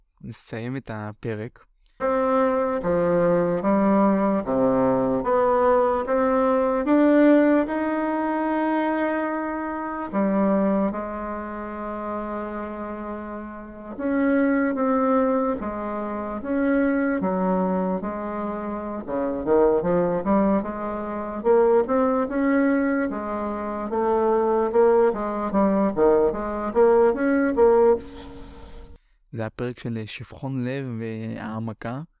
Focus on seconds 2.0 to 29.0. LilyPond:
\new Staff \with { instrumentName = "bassoon" } { \time 4/4 \tempo 4 = 74 c'4 f4 g4 c4 | b4 c'4 d'4 dis'4~ | dis'2 g4 gis4~ | gis2~ gis8. cis'4 c'16~ |
c'8. gis4 cis'4 fis4 gis16~ | gis4 cis8 dis8 f8 g8 gis4 | ais8 c'8 cis'4 gis4 a4 | ais8 gis8 g8 dis8 gis8 ais8 cis'8 ais8 | }